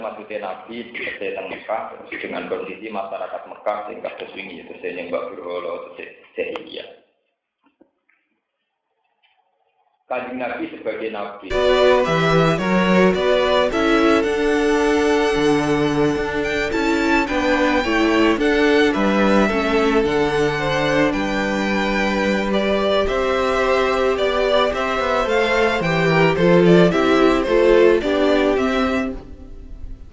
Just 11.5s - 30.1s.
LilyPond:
<<
  \new Staff \with { instrumentName = "violin" } { \time 4/4 \tempo 4 = 109 d''4 e''4 cis''4 d''4 | e''4 fis''2.~ | fis''4 g''8 a''4 g''4.~ | g''8 fis''4 e''2 fis''8~ |
fis''4. g''2~ g''8 | d''4 e''2 d''4 | e''4 f''4 g''4 c''8 d''8 | e''4 c''4 d''4 e''4 | }
  \new Staff \with { instrumentName = "violin" } { \time 4/4 b'2 ais'4 b'4 | a'1~ | a'2~ a'8 b'4 cis''8~ | cis''8 a'4 b'4 a'4.~ |
a'8 c''4 b'2~ b'8~ | b'4 c''2 d''4 | c''2~ c''8 ais'8 a'4 | g'4 a'4 g'2 | }
  \new Staff \with { instrumentName = "viola" } { \time 4/4 fis'4 g'4 fis'2 | e'4 d'2.~ | d'4. e'4 d'4 e'8~ | e'8 d'2 cis'4 d'8~ |
d'1 | g'1~ | g'4 a'4 g'4 f'4 | e'4 f'4 d'4 c'4 | }
  \new Staff \with { instrumentName = "cello" } { \time 4/4 b4 e4 fis4 b4 | cis'4 d'2 d4~ | d8 d'4 cis'4 b4 a8~ | a8 d'4 g4 a4 d8~ |
d4. g2~ g8~ | g4 c'2 b4 | c'8 b8 a4 e4 f4 | c'4 a4 b4 c'4 | }
>>